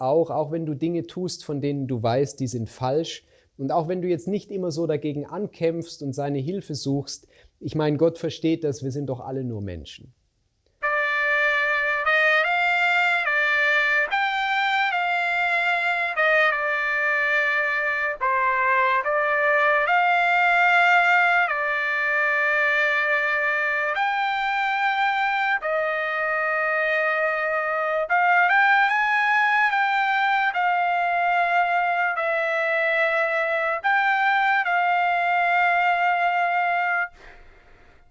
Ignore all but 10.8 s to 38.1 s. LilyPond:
\new Staff \with { instrumentName = "trumpet" } { \time 4/4 \tempo 4 = 73 d''4. dis''8 f''4 d''4 | g''4 f''4. dis''8 d''4~ | d''4 c''4 d''4 f''4~ | f''4 d''2. |
g''2 dis''2~ | dis''4 f''8 g''8 gis''4 g''4 | f''2 e''2 | g''4 f''2. | }